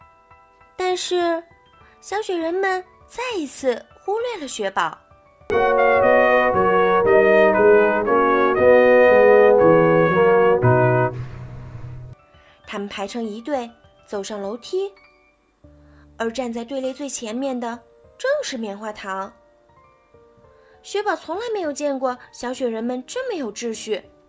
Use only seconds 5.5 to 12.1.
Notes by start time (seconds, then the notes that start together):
5.50 A#3 F#4 C#5 F#5
5.77 F5
6.01 B3 D#5
6.29 B4
6.53 F#3 A#4 C#5
7.04 G3 D#4 D#5
7.53 G#3 G#4 B4
8.05 A#3 C#4 F#4 C#5
8.54 B3 D#5
9.08 G#3 G#4
9.58 E3 C#5
10.08 F#3 A#3 F#4
10.61 B2 D#4 B4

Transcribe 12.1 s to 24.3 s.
他们排成一队走上楼梯，而站在队列最前面的正是棉花糖。雪宝从来没有见过小雪人们这么有秩序，